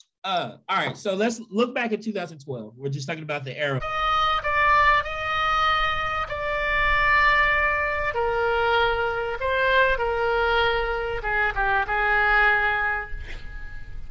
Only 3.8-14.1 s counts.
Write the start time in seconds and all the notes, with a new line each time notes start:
3.80 D#5
4.42 D5
5.03 D#5
6.28 D5
8.14 A#4
9.40 C5
9.98 A#4
11.22 G#4
11.55 G4
11.87 G#4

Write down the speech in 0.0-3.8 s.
Uh, all right, so let's look back at 2012. We're just talking about the era.